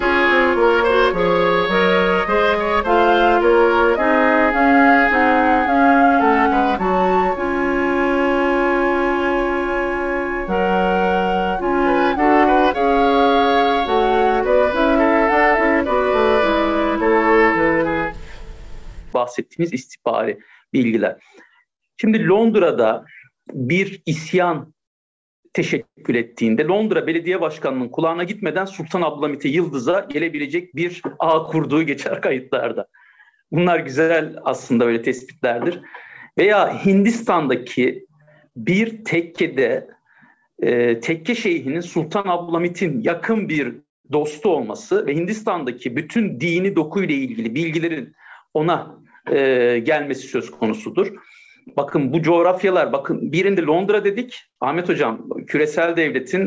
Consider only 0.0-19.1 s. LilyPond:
<<
  \new Staff \with { instrumentName = "flute" } { \time 4/4 \tempo 4 = 106 cis''2. dis''4~ | dis''4 f''4 cis''4 dis''4 | f''4 fis''4 f''4 fis''4 | a''4 gis''2.~ |
gis''2~ gis''8 fis''4.~ | fis''8 gis''4 fis''4 f''4.~ | f''8 fis''4 d''8 e''4 fis''8 e''8 | d''2 cis''4 b'4 | }
  \new Staff \with { instrumentName = "oboe" } { \time 4/4 gis'4 ais'8 c''8 cis''2 | c''8 cis''8 c''4 ais'4 gis'4~ | gis'2. a'8 b'8 | cis''1~ |
cis''1~ | cis''4 b'8 a'8 b'8 cis''4.~ | cis''4. b'4 a'4. | b'2 a'4. gis'8 | }
  \new Staff \with { instrumentName = "clarinet" } { \time 4/4 f'4. fis'8 gis'4 ais'4 | gis'4 f'2 dis'4 | cis'4 dis'4 cis'2 | fis'4 f'2.~ |
f'2~ f'8 ais'4.~ | ais'8 f'4 fis'4 gis'4.~ | gis'8 fis'4. e'4 d'8 e'8 | fis'4 e'2. | }
  \new Staff \with { instrumentName = "bassoon" } { \time 4/4 cis'8 c'8 ais4 f4 fis4 | gis4 a4 ais4 c'4 | cis'4 c'4 cis'4 a8 gis8 | fis4 cis'2.~ |
cis'2~ cis'8 fis4.~ | fis8 cis'4 d'4 cis'4.~ | cis'8 a4 b8 cis'4 d'8 cis'8 | b8 a8 gis4 a4 e4 | }
>>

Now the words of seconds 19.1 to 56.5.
bahsettiğimiz istihbari bilgiler. Şimdi Londra'da bir isyan teşekkül ettiğinde Londra Belediye Başkanı'nın kulağına gitmeden Sultan Abdülhamit'e Yıldız'a gelebilecek bir ağ kurduğu geçer kayıtlarda. Bunlar güzel aslında öyle tespitlerdir. Veya Hindistan'daki bir tekkede e, tekke şeyhinin Sultan Abdülhamit'in yakın bir dostu olması ve Hindistan'daki bütün dini dokuyla ilgili bilgilerin ona e, gelmesi söz konusudur. Bakın bu coğrafyalar, bakın birinde Londra dedik, Ahmet Hocam küresel devletin